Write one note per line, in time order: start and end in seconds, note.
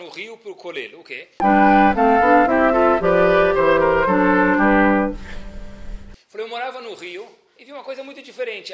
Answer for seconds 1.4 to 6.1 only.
1.40 1.94 G3
1.40 1.94 D4
1.40 1.95 B4
1.40 1.93 G5
1.94 2.20 A3
1.94 2.20 C4
1.94 2.48 A4
1.94 2.48 F5
2.20 2.45 B3
2.20 2.46 D4
2.45 2.98 C4
2.45 2.72 E4
2.45 2.72 G4
2.45 3.01 E5
2.72 2.98 F4
2.72 2.99 A4
2.99 3.53 F3
2.99 4.06 G4
2.99 3.54 B4
2.99 3.55 D5
3.54 4.06 E3
3.54 3.80 C5
3.54 4.61 C5
3.80 4.06 A#4
4.06 4.57 F#3
4.06 5.14 D4
4.06 4.57 A4
4.57 5.10 G3
4.57 5.10 G4
4.57 5.14 B4